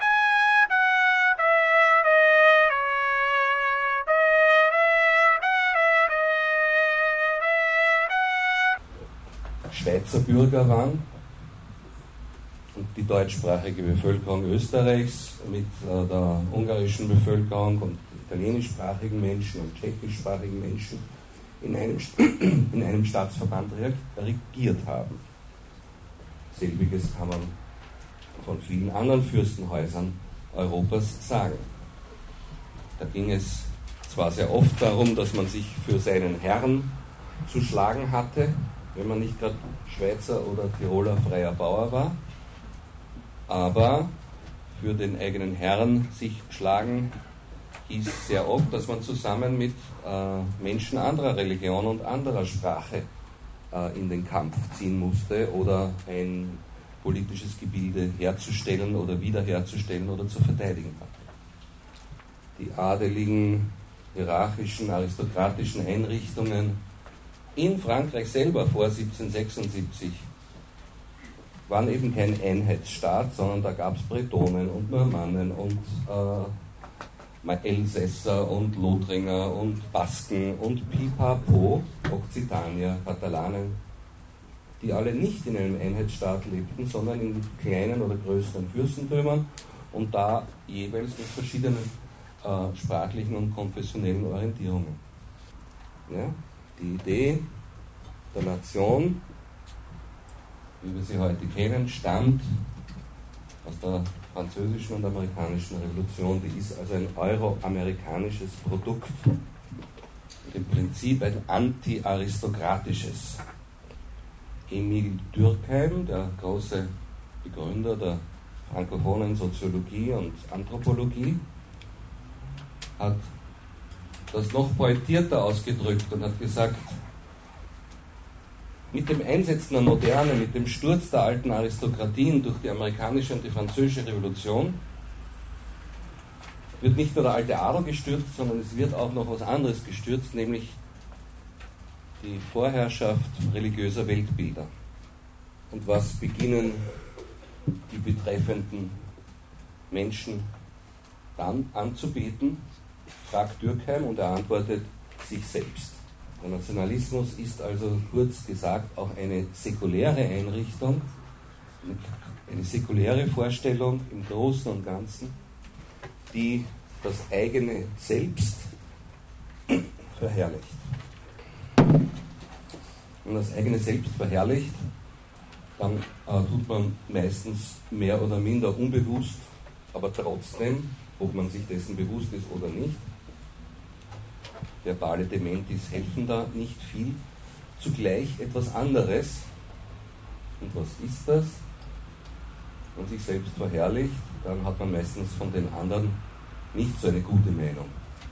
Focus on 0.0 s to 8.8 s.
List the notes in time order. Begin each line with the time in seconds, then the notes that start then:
0.00 G#5
0.69 F#5
1.38 E5
2.03 D#5
2.70 C#5
4.07 D#5
4.71 E5
5.41 F#5
5.74 E5
6.09 D#5
7.40 E5
8.09 F#5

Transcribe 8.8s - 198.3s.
Schweizer Bürger waren und die deutschsprachige Bevölkerung Österreichs mit äh, der ungarischen Bevölkerung und italienischsprachigen Menschen und tschechischsprachigen Menschen in einem, in einem Staatsverband regiert haben. Selbiges kann man von vielen anderen Fürstenhäusern Europas sagen. Da ging es zwar sehr oft darum, dass man sich für seinen Herrn zu schlagen hatte, wenn man nicht gerade Schweizer oder Tiroler freier Bauer war, aber für den eigenen Herrn sich schlagen hieß sehr oft, dass man zusammen mit äh, Menschen anderer Religion und anderer Sprache äh, in den Kampf ziehen musste oder ein politisches Gebilde herzustellen oder wiederherzustellen oder zu verteidigen hatte. Die adeligen, hierarchischen, aristokratischen Einrichtungen in Frankreich selber vor 1776 waren eben kein Einheitsstaat, sondern da gab es Bretonen und Normannen und äh, Elsässer und Lothringer und Basken und Pipapo, Occitanier, Katalanen, die alle nicht in einem Einheitsstaat lebten, sondern in kleinen oder größeren Fürstentümern und da jeweils mit verschiedenen äh, sprachlichen und konfessionellen Orientierungen. Ja? Die Idee der Nation, wie wir sie heute kennen, stammt aus der französischen und amerikanischen Revolution. Die ist also ein euroamerikanisches Produkt und im Prinzip ein anti-aristokratisches. Emil Durkheim, der große Begründer der frankophonen Soziologie und Anthropologie, hat das noch pointierter ausgedrückt und hat gesagt, mit dem Einsetzen der Moderne, mit dem Sturz der alten Aristokratien durch die amerikanische und die französische Revolution, wird nicht nur der alte Adel gestürzt, sondern es wird auch noch was anderes gestürzt, nämlich die Vorherrschaft religiöser Weltbilder. Und was beginnen die betreffenden Menschen dann anzubeten? Fragt Dürkheim und er antwortet sich selbst. Der Nationalismus ist also kurz gesagt auch eine säkuläre Einrichtung, eine säkuläre Vorstellung im Großen und Ganzen, die das eigene Selbst verherrlicht. Wenn das eigene Selbst verherrlicht, dann äh, tut man meistens mehr oder minder unbewusst, aber trotzdem, ob man sich dessen bewusst ist oder nicht, verbale Dementis helfen da nicht viel. Zugleich etwas anderes. Und was ist das? Wenn man sich selbst verherrlicht, dann hat man meistens von den anderen nicht so eine gute Meinung.